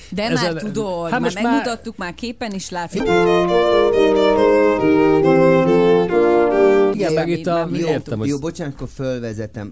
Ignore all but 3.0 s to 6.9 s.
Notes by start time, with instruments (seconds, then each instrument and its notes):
3.00 saxophone F4, horn A4, violin F5
3.07 tuba F3
3.25 violin D#5
3.47 tuba A#3, horn A#4, violin D5
3.70 tuba G#3
3.92 tuba G3, saxophone D#4, violin D#5
4.15 violin D5
4.35 tuba G#3, violin C5
4.60 horn G#4
4.77 tuba D#3, horn G4, violin A#4
5.21 tuba E3, saxophone C4, violin C5
5.64 tuba F3, horn F4, violin A4
6.07 saxophone A#3, tuba A#3, horn D4, violin F4
6.50 tuba G3, violin G4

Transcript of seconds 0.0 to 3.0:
De ezzel- már tudod, Hát már most megmutattuk, már képen is látod.